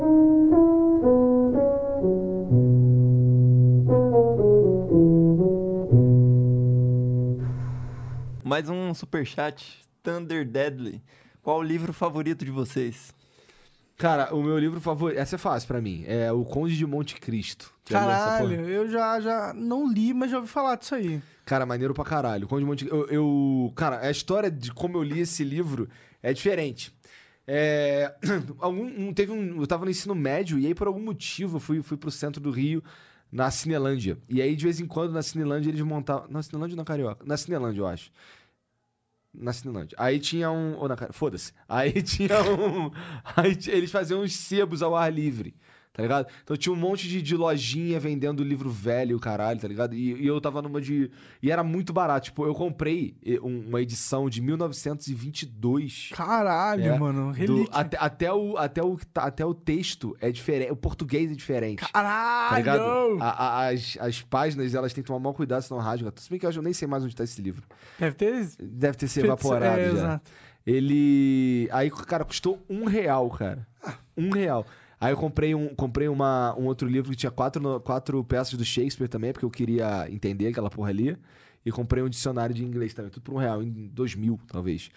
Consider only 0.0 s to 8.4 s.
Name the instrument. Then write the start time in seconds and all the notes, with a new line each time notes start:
tuba
0.00 D#4
0.51 E4
1.02 B3
1.53 C#4
2.01 F#3
2.50 B2
3.89 B3
4.11 A#3
4.38 G#3
4.62 F#3
4.90 E3
5.37 F#3
5.91 B2